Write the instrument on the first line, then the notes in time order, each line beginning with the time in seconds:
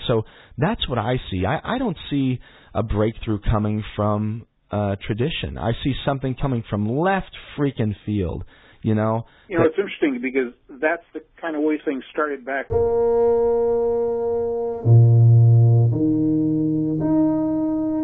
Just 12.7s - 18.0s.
tuba
12.70 A#3
14.84 A#2
15.91 D#3
17.00 D#4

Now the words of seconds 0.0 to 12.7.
So that's what I see. I, I don't see a breakthrough coming from uh, tradition. I see something coming from left freaking field. You know, You know, it's interesting because that's the kind of way things started back